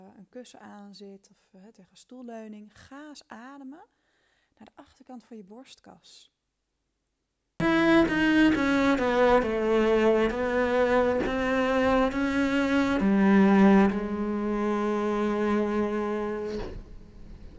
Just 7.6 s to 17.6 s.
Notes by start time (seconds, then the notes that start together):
7.60 E4
8.08 D#4
8.55 C#4
8.98 B3
9.42 A3
10.30 B3
11.26 C4
12.11 C#4
13.00 G3
13.90 G#3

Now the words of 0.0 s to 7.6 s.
een kussen aan zit of hè, tegen een stoelleuning. Ga eens ademen naar de achterkant van je borstkas.